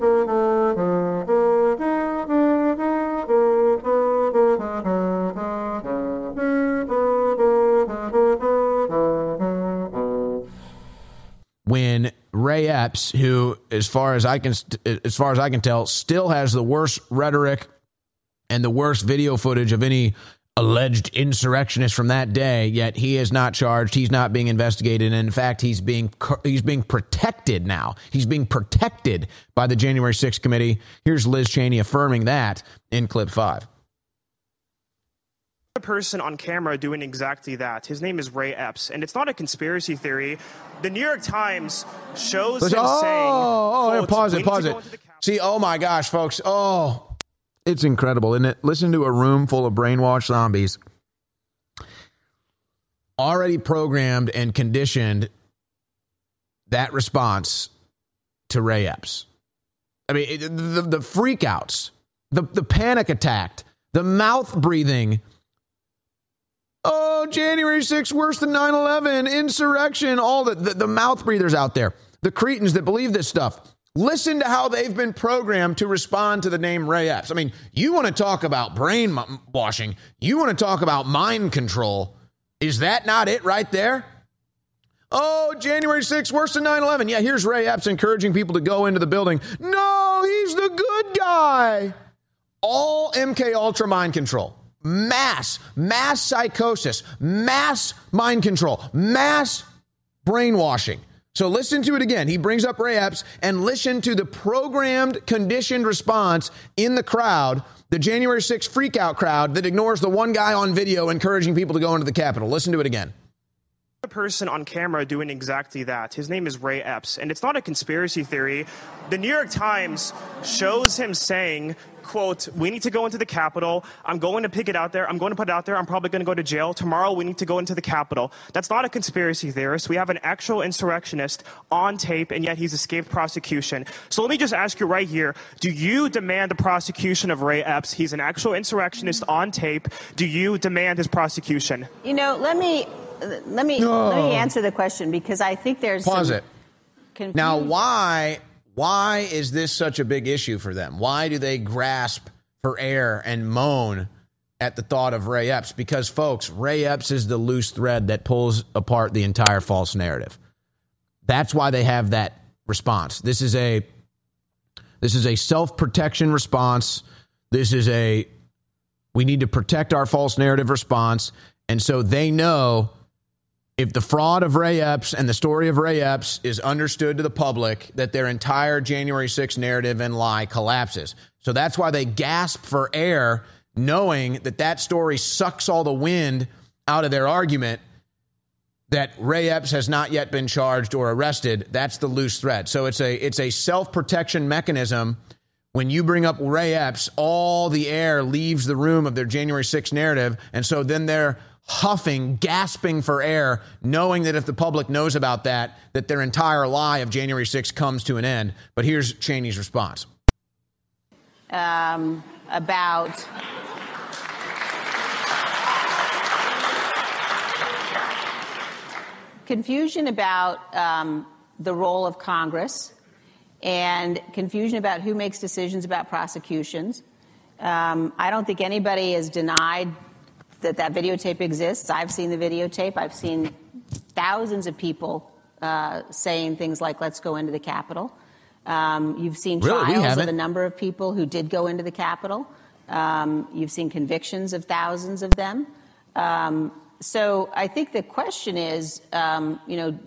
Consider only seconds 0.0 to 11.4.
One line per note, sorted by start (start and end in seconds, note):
0.00 0.25 A#3
0.26 0.75 A3
0.75 1.26 F3
1.26 1.77 A#3
1.78 2.27 D#4
2.27 2.77 D4
2.77 3.27 D#4
3.27 3.78 A#3
3.83 4.32 B3
4.32 4.57 A#3
4.57 4.83 G#3
4.83 5.34 F#3
5.34 5.82 G#3
5.82 6.33 C#3
6.35 6.86 C#4
6.88 7.36 B3
7.36 7.86 A#3
7.86 8.11 G#3
8.11 8.36 A#3
8.39 8.88 B3
8.88 9.38 E3
9.38 9.89 F#3
9.91 10.42 B2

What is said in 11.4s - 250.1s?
when Ray Epps, who, as far as I can, as far as I can tell, still has the worst rhetoric and the worst video footage of any alleged insurrectionist from that day. Yet he is not charged. He's not being investigated. And in fact, he's being he's being protected now. He's being protected by the January 6th committee. Here's Liz Cheney affirming that in clip five a person on camera doing exactly that. His name is Ray Epps, and it's not a conspiracy theory. The New York Times shows him oh, saying, "Oh, oh pause it, pause it." See, oh my gosh, folks, oh, it's incredible, isn't it? Listen to a room full of brainwashed zombies, already programmed and conditioned that response to Ray Epps. I mean, it, the, the freakouts, the, the panic attack, the mouth breathing Oh, January 6th, worse than 9 11, insurrection, all the, the, the mouth breathers out there, the cretins that believe this stuff. Listen to how they've been programmed to respond to the name Ray Epps. I mean, you want to talk about brainwashing, you want to talk about mind control. Is that not it right there? Oh, January 6th, worse than 9 11. Yeah, here's Ray Epps encouraging people to go into the building. No, he's the good guy. All MK Ultra mind control mass, mass psychosis, mass mind control, mass brainwashing. So listen to it again. He brings up Ray Epps and listen to the programmed, conditioned response in the crowd, the January 6th freakout crowd that ignores the one guy on video encouraging people to go into the Capitol. Listen to it again person on camera doing exactly that. His name is Ray Epps, and it's not a conspiracy theory. The New York Times shows him saying, quote, we need to go into the Capitol. I'm going to pick it out there. I'm going to put it out there. I'm probably going to go to jail. Tomorrow we need to go into the Capitol. That's not a conspiracy theorist. We have an actual insurrectionist on tape, and yet he's escaped prosecution. So let me just ask you right here. Do you demand the prosecution of Ray Epps? He's an actual insurrectionist on tape. Do you demand his prosecution? You know, let me let me No. let me answer the question because I think there's Pause some it. confusion. Now, why why is this such a big issue for them? Why do they grasp for air and moan at the thought of Ray Epps? Because, folks, Ray Epps is the loose thread that pulls apart the entire false narrative. That's why they have that response. This is a this is a self-protection response. This is a we need to protect our false narrative response. And so they know if the fraud of Ray Epps and the story of Ray Epps is understood to the public, that their entire January 6th narrative and lie collapses. So that's why they gasp for air, knowing that that story sucks all the wind out of their argument that Ray Epps has not yet been charged or arrested. That's the loose thread. So it's a it's a self protection mechanism. When you bring up Ray Epps, all the air leaves the room of their January 6th narrative, and so then they're huffing, gasping for air, knowing that if the public knows about that, that their entire lie of January 6th comes to an end. But here's Cheney's response. um, about confusion about um, the role of Congress and confusion about who makes decisions about prosecutions. Um, I don't think anybody has denied that that videotape exists. I've seen the videotape. I've seen thousands of people uh, saying things like, let's go into the Capitol. Um, you've seen Really? Trials of a number of people who did go into the Capitol. Um, you've seen convictions of thousands of them. Um, so I think the question is, um, you know,